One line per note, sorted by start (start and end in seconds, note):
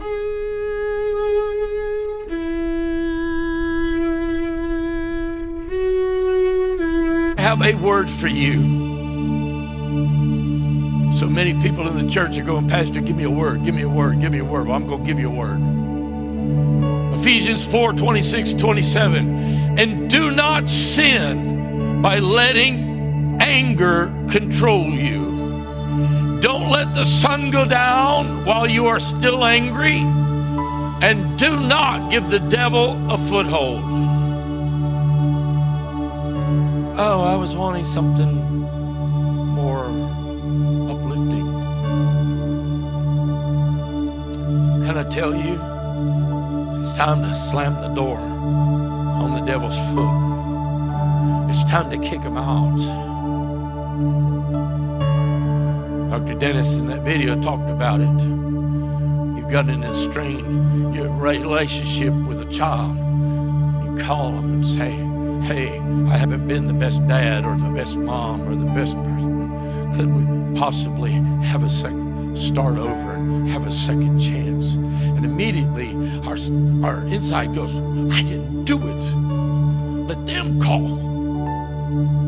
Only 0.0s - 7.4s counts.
0.00 2.26 G#4
2.30 5.68 E4
5.68 6.78 F#4
6.78 7.34 E4